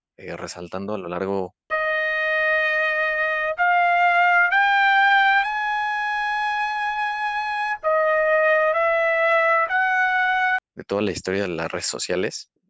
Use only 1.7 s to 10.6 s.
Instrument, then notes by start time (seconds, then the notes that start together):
trumpet
1.70 D#5
3.57 F5
4.50 G5
5.43 G#5
7.83 D#5
8.73 E5
9.69 F#5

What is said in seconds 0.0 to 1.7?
eh, resaltando a lo largo